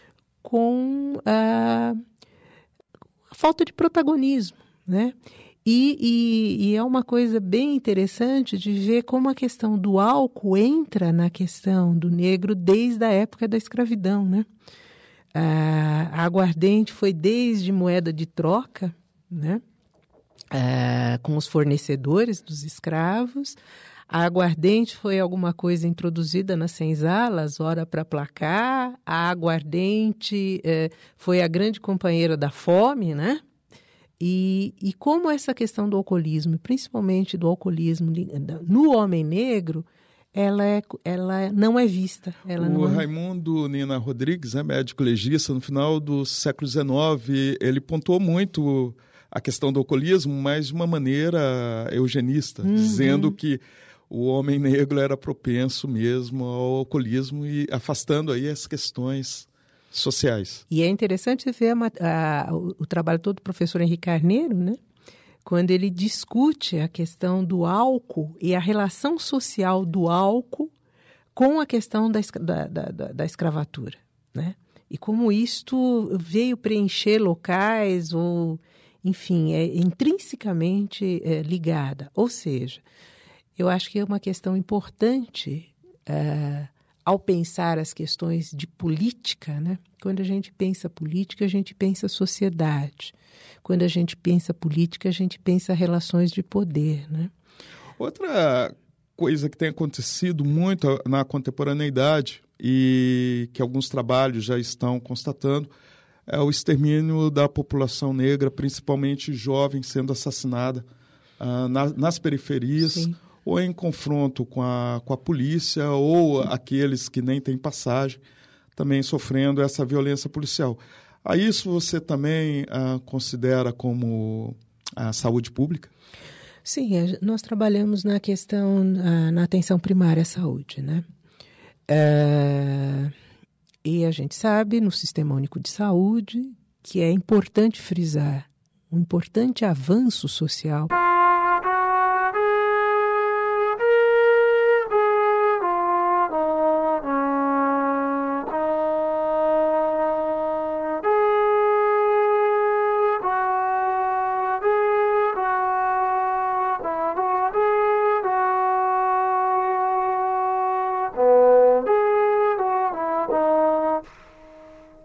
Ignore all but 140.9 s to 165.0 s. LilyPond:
\new Staff \with { instrumentName = "trombone" } { \time 4/4 \tempo 4 = 83 f'4 fis'4 gis'2 | ais'4. gis'4 f'4 dis'8~ | dis'8 cis'2 dis'4.~ | dis'2 gis'2~ |
gis'4 fis'2 gis'4 | fis'2 e'8 fis'8 gis'4 | fis'1 | b4 gis'4 fis'8 e'8 dis'4 | }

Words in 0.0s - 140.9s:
com a falta de protagonismo, né? E, e, e é uma coisa bem interessante de ver como a questão do álcool entra na questão do negro desde a época da escravidão, né? A, a aguardente foi desde moeda de troca, né? Ah, com os fornecedores dos escravos. A aguardente foi alguma coisa introduzida nas senzalas, hora para placar. A aguardente eh, foi a grande companheira da fome, né? E, e como essa questão do alcoolismo, principalmente do alcoolismo no homem negro, ela, é, ela não é vista. Ela o é... Raimundo Nina Rodrigues, né, médico legista, no final do século XIX, ele pontuou muito a questão do alcoolismo, mas de uma maneira eugenista, dizendo que o homem negro era propenso mesmo ao alcoolismo e afastando aí as questões sociais. E é interessante ver a a- o, trabalho todo do professor Henrique Carneiro, né? quando ele discute a questão do álcool e a relação social do álcool com a questão da, da, da- da escravatura. Né? E como isto veio preencher locais ou, enfim, é intrinsecamente é, ligada. Ou seja, eu acho que é uma questão importante eh, ao pensar as questões de política, né? Quando a gente pensa política, a gente pensa sociedade. Quando a gente pensa política, a gente pensa relações de poder, né? Outra coisa que tem acontecido muito na contemporaneidade e que alguns trabalhos já estão constatando é o extermínio da população negra, principalmente jovem sendo assassinada ah, na- nas periferias Sim. Ou em confronto com a, com a polícia ou aqueles que nem têm passagem também sofrendo essa violência policial. A isso você também ah, considera como a saúde pública? Sim, nós trabalhamos na questão, na, na atenção primária à saúde, né? Eh, e a gente sabe, no Sistema Único de Saúde, que é importante frisar um importante avanço social